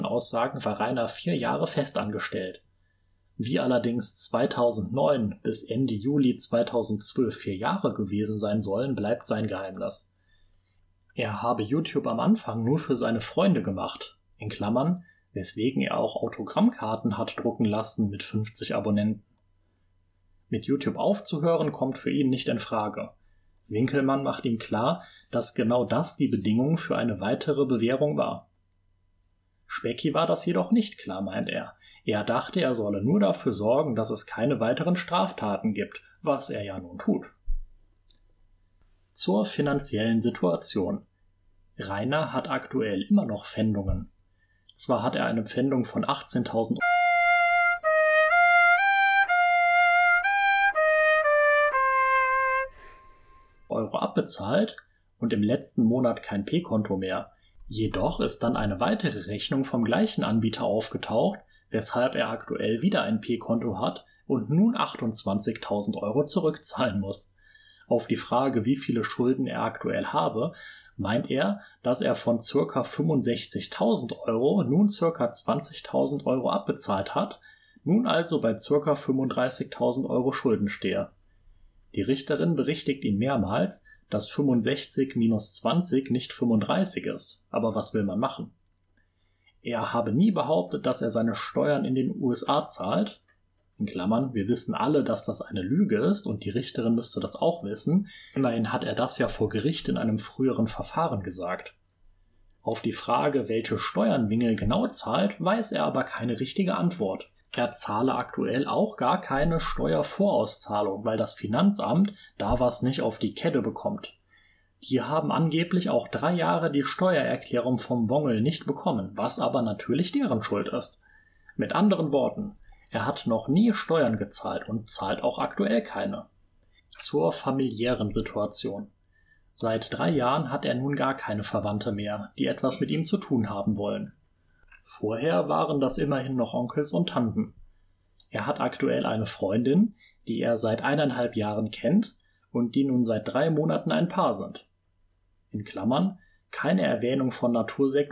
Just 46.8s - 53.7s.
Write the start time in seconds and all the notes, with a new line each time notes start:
46.80 F5
47.83 D#5
48.29 F5
48.77 G5
49.27 F5
50.23 G5
50.74 D#5
51.23 D5
51.72 C5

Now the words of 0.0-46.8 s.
Aussagen war Rainer vier Jahre festangestellt. Wie allerdings 2009 bis Ende Juli 2012 vier Jahre gewesen sein sollen, bleibt sein Geheimnis. Er habe YouTube am Anfang nur für seine Freunde gemacht, in Klammern, weswegen er auch Autogrammkarten hat drucken lassen mit 50 Abonnenten. Mit YouTube aufzuhören kommt für ihn nicht in Frage. Winkelmann macht ihm klar, dass genau das die Bedingung für eine weitere Bewährung war. Specki war das jedoch nicht klar, meint er. Er dachte, er solle nur dafür sorgen, dass es keine weiteren Straftaten gibt, was er ja nun tut. Zur finanziellen Situation. Rainer hat aktuell immer noch Pfändungen. Zwar hat er eine Pfändung von 18.000